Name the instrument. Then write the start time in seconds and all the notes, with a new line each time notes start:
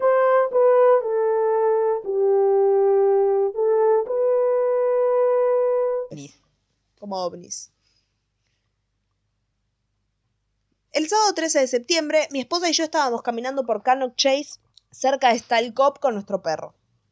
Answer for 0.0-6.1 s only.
horn
0.00 C5
0.51 B4
1.01 A4
2.04 G4
3.54 A4
4.06 B4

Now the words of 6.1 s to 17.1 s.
ovnis. Como ovnis. El sábado 13 de septiembre, mi esposa y yo estábamos caminando por Cannock Chase, cerca de Style Cop, con nuestro perro.